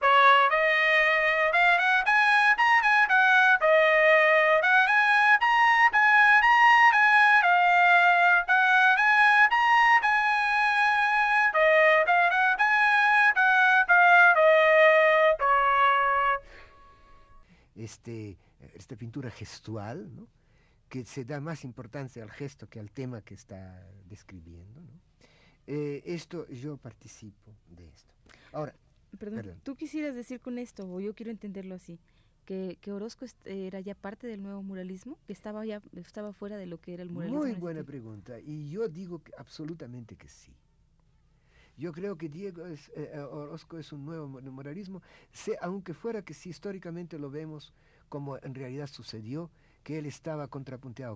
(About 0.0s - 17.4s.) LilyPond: \new Staff \with { instrumentName = "trumpet" } { \time 4/4 \tempo 4 = 117 cis''4 dis''2 f''8 fis''8 | gis''4 ais''8 gis''8 fis''4 dis''4~ | dis''4 fis''8 gis''4 ais''4 gis''8~ | gis''8 ais''4 gis''4 f''4.~ |
f''8 fis''4 gis''4 ais''4 gis''8~ | gis''2~ gis''8 dis''4 f''8 | fis''8 gis''4. fis''4 f''4 | dis''2 cis''2 | }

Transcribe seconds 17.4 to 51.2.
este, esta pintura gestual, ¿no? Que se da más importancia al gesto que al tema que está describiendo. ¿no? Eh, esto, yo participo de esto. Ahora, perdón, tú quisieras decir con esto, o yo quiero entenderlo así, que, Orozco era ya parte del nuevo muralismo, que estaba ya estaba fuera de lo que era el muralismo. Muy buena pregunta, y yo digo que absolutamente que sí. Yo creo que Diego es, eh, eh, Orozco es un nuevo muralismo, aunque fuera que sí históricamente lo vemos como en realidad sucedió, que él estaba contrapunteado